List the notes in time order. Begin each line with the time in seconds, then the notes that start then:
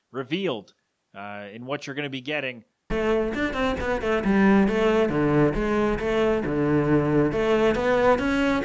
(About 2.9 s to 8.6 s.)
2.90 A3
3.34 D4
3.53 C4
3.80 B3
4.01 A3
4.24 G3
4.68 A3
5.09 D3
5.54 G#3
5.99 A3
6.45 D3
7.32 A3
7.75 B3
8.18 C#4